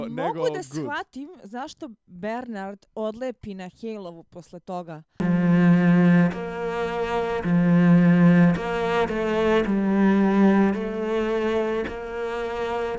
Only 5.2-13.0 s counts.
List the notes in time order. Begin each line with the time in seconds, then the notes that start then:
5.20 F3
6.32 A#3
7.43 F3
8.55 A#3
9.08 A3
9.65 G3
10.73 A3
11.87 A#3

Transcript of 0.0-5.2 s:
mogu nego da good. shvatim zašto Bernard odlepi na Halovu posle toga.